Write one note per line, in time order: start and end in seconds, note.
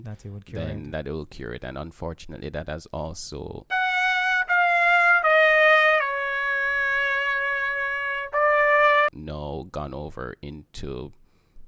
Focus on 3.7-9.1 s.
3.70 4.46 F#5
4.47 5.23 F5
5.23 6.00 D#5
6.00 8.30 C#5
8.33 9.08 D5